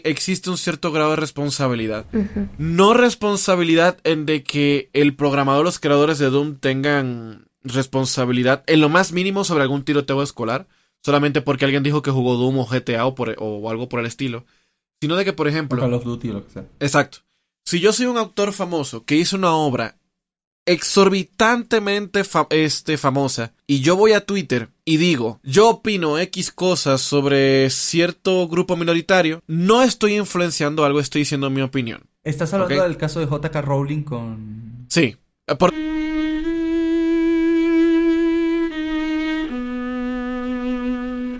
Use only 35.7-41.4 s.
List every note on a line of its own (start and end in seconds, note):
35.70 36.43 D#4
36.43 38.70 E4
38.70 39.46 D#4
39.49 41.39 B3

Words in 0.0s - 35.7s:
existe un cierto grado de responsabilidad. No responsabilidad en de que el programador los creadores de Doom tengan responsabilidad en lo más mínimo sobre algún tiroteo escolar, solamente porque alguien dijo que jugó Doom o GTA o, por- o algo por el estilo, sino de que, por ejemplo, Call of Duty o lo que sea. Exacto. Si yo soy un autor famoso que hizo una obra exorbitantemente fa- este, famosa y yo voy a Twitter y digo, yo opino X cosas sobre cierto grupo minoritario, no estoy influenciando algo, estoy diciendo mi opinión. Estás hablando del caso de JK Rowling con... Sí. Por